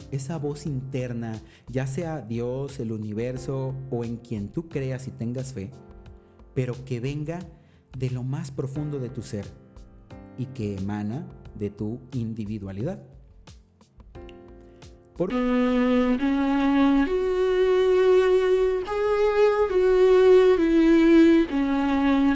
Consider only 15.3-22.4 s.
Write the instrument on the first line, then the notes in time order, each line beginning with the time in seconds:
viola
15.30 B3
16.19 C#4
17.06 F#4
18.86 G#4
19.69 F#4
20.57 E4
21.50 C#4